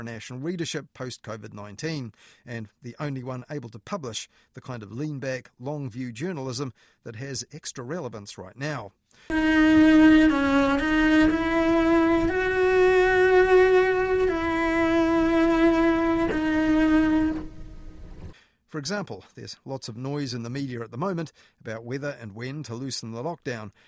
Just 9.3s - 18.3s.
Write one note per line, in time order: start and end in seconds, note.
9.30 10.30 D#4
10.30 10.79 C#4
10.79 11.29 D#4
11.30 12.29 E4
12.29 14.28 F#4
14.28 16.28 E4
16.31 17.31 D#4